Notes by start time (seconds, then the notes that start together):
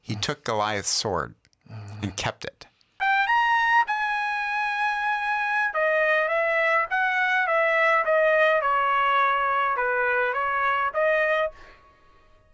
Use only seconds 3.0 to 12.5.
3.00 G5
3.26 A#5
3.87 G#5
5.74 D#5
6.28 E5
6.90 F#5
7.47 E5
8.05 D#5
8.61 C#5
9.77 B4
10.33 C#5
10.94 D#5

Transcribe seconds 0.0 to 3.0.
He took Goliath's sword and kept it.